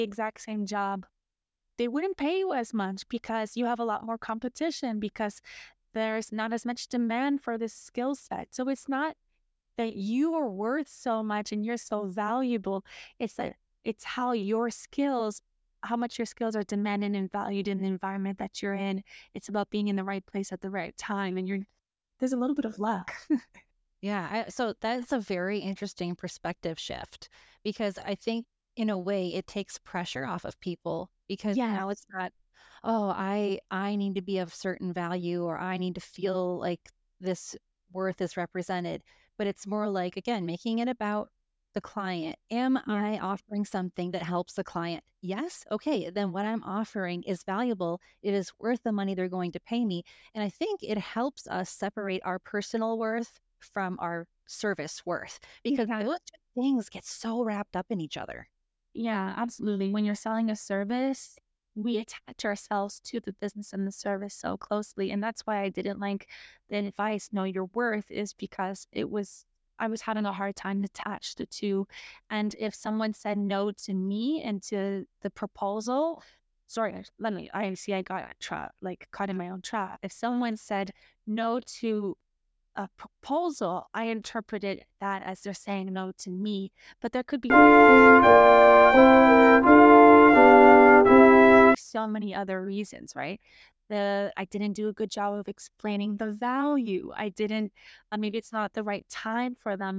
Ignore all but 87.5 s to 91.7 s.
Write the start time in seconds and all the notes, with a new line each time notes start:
87.50 D4 F4 A4 F5
87.87 C4
88.22 A#3 D5 G5
88.92 C4 E4 C5
89.27 A#4
89.62 D4 F4 A4 F5
90.34 B3 D4 G4
91.04 C4 E4 E5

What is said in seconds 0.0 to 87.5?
exact same job? They wouldn't pay you as much because you have a lot more competition because there's not as much demand for this skill set. So it's not that you are worth so much and you're so valuable. It's that it's how your skills how much your skills are demanded and valued in the environment that you're in. It's about being in the right place at the right time. And you're, there's a little bit of luck. yeah. I, so that's a very interesting perspective shift because I think in a way it takes pressure off of people because yes. now it's not, oh, I, I need to be of certain value or I need to feel like this worth is represented. But it's more like, again, making it about the client? Am I offering something that helps the client? Yes. Okay. Then what I'm offering is valuable. It is worth the money they're going to pay me. And I think it helps us separate our personal worth from our service worth because Yeah. those things get so wrapped up in each other. Yeah, absolutely. When you're selling a service, we attach ourselves to the business and the service so closely. And that's why I didn't like the advice, know your worth, is because it was, I was having a hard time to attach the two. And if someone said no to me and to the proposal, sorry, let me, I see I got trap, like caught in my own trap. If someone said no to a proposal, I interpreted that as they're saying no to me but there could be